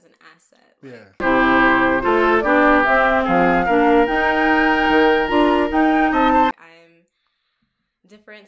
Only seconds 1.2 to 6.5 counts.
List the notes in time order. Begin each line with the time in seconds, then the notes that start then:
1.20 C3 E4 G4 C5
2.00 A3 F4 A4
2.40 B3 D4 G4 D5
2.84 C4 E5
3.24 F3 G#4 F5
3.65 A#3 D4 A#4
4.06 D#4 G5
4.88 D#3
5.27 D4 F4 A#5
5.68 D#4 G5
6.11 C4 D#5 A5
6.33 C5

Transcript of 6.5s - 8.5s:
I'm different.